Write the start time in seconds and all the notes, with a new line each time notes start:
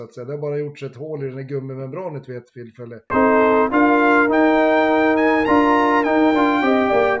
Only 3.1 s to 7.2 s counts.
3.10 C4 D#4 A4 C5
3.70 D4 F4 A#4 F5
4.28 D#4 G5
5.16 G#5
5.45 D4 F4 A#5
6.03 D#4 G5
6.33 D4 F4
6.61 C4 G4 D#5
6.89 A#3 D5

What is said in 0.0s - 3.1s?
att säga. Det har bara gjorts ett hål i den här gummimembranet vid ett tillfälle.